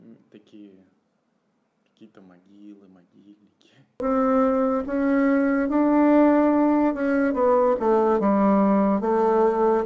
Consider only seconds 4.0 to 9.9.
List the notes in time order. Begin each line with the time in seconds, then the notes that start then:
4.00 C4
4.86 C#4
5.69 D4
6.94 C#4
7.33 B3
7.79 A3
8.19 G3
9.01 A3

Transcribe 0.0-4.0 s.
такие какие-то могилы, могильники.